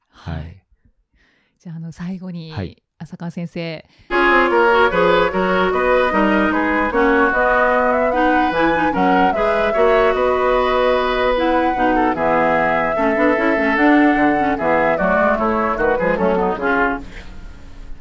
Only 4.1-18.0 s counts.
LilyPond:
<<
  \new Staff \with { instrumentName = "flute" } { \time 4/4 \tempo 4 = 149 cis''1 | dis''2 b'4 cis''4 | dis''4. e''8 fis''4 gis''4 | fis''4 e''2 dis''4~ |
dis''2 fis''2 | e''1 | fis''2 e''4 d''4 | cis''4 b'4 a'4 gis'4 | }
  \new Staff \with { instrumentName = "oboe" } { \time 4/4 gis'4 ais'4 b'4 ais'4 | b'4 ais'4 gis'4 fis'4~ | fis'2 b'2 | ais'4 b'4 cis''4 b'4~ |
b'2.~ b'8 a'8 | gis'2 a'2~ | a'2 gis'4 fis'4 | e'4 fis'8 gis'8 cis'8 dis'8 f'4 | }
  \new Staff \with { instrumentName = "clarinet" } { \time 4/4 f'4. fis'8 gis'4 fis'4~ | fis'4 dis'2 cis'4 | b2 dis'4 e'8 dis'8 | cis'4 gis'4 fis'2~ |
fis'2 e'4 dis'4 | b2 cis'8 d'8 e'8 cis'8 | d'4. cis'8 b4 a4~ | a4. gis8 a8 b8 cis'4 | }
  \new Staff \with { instrumentName = "bassoon" } { \time 4/4 cis'8 c'8 ais4 f4 fis4 | b4 g4 gis4 ais4 | b2. e4 | fis4 gis4 ais4 b4~ |
b2. b,4 | e2 a8 b8 cis'8 a8 | d'4 d4 e4 fis8 gis8 | a4 dis8 f8 fis4 cis4 | }
>>